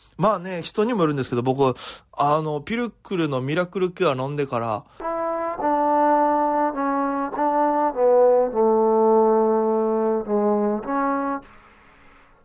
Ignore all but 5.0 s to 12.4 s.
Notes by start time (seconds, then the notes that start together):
5.00 E4
5.60 D4
6.73 C#4
7.35 D4
7.93 B3
8.51 A3
10.24 G#3
10.83 C#4